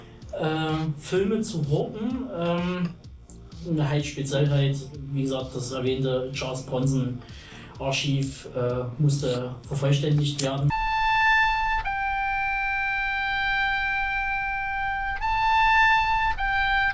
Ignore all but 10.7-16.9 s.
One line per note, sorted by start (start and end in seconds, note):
10.70 11.83 A5
11.84 15.20 G5
15.20 16.33 A5
16.37 16.94 G5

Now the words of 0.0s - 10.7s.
äh, Filme zu horten. Ähm, halt speziell halt, wie gesagt, das erwähnte Charles Bronson Archiv äh, musste vervollständigt werden.